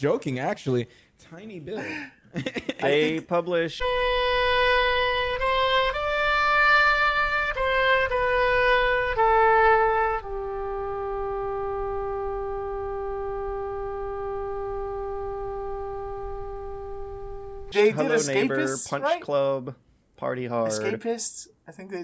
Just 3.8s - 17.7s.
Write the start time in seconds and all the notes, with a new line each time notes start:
3.80 B4
5.39 C5
5.93 D5
7.55 C5
8.10 B4
9.16 A4
10.21 G4